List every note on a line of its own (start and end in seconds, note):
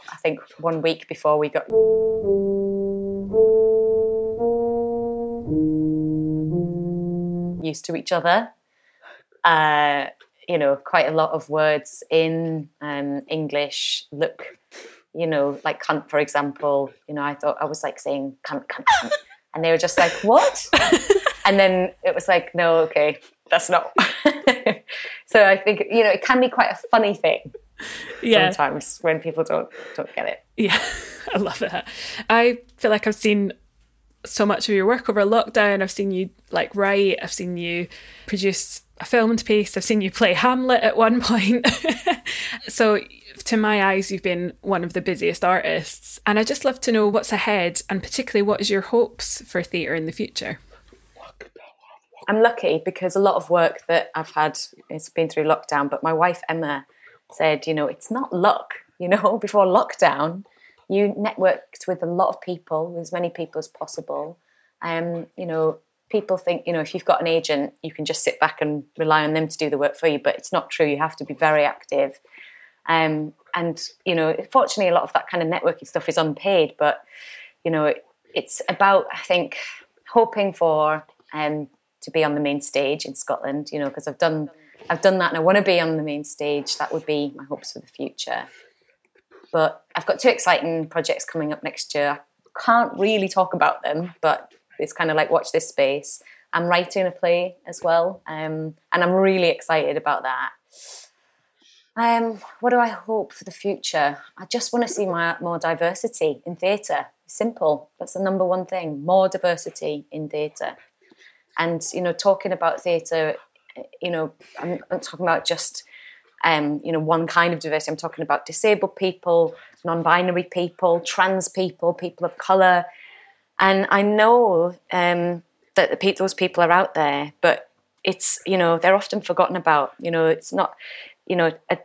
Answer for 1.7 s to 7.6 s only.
1.70 2.22 A3
2.22 3.29 G3
3.31 4.38 A3
4.38 5.45 A#3
5.47 6.50 D#3
6.50 7.57 F3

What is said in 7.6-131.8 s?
used to each other. Uh, you know, quite a lot of words in um, English look, you know, like cunt, for example. You know, I thought I was like saying cunt, cunt, cunt. And they were just like, what? and then it was like, no, okay, that's not. so I think, you know, it can be quite a funny thing yeah. sometimes when people don't don't get it. Yeah, I love it. I feel like I've seen so much of your work over lockdown. I've seen you like write. I've seen you produce a filmed piece. I've seen you play Hamlet at one point. so, to my eyes, you've been one of the busiest artists, and I'd just love to know what's ahead, and particularly what is your hopes for theatre in the future. I'm lucky because a lot of work that I've had has been through lockdown, but my wife Emma said, you know, it's not luck. You know, before lockdown, you networked with a lot of people, as many people as possible. Um, you know, people think, you know, if you've got an agent, you can just sit back and rely on them to do the work for you, but it's not true. You have to be very active. Um, and, you know, fortunately, a lot of that kind of networking stuff is unpaid, but, you know, it, it's about, I think, hoping for um, to be on the main stage in Scotland, you know, because I've done I've done that and I want to be on the main stage. That would be my hopes for the future. But I've got two exciting projects coming up next year. I can't really talk about them, but it's kind of like watch this space. I'm writing a play as well, um, and I'm really excited about that. Um, what do I hope for the future? I just want to see my, more diversity in theatre. Simple. That's the number one thing. More diversity in theatre. And you know, talking about theatre you know, I'm, I'm talking about just, um, you know, one kind of diversity. I'm talking about disabled people, non-binary people, trans people, people of color, and I know um, that the, those people are out there, but it's you know they're often forgotten about. You know, it's not you know a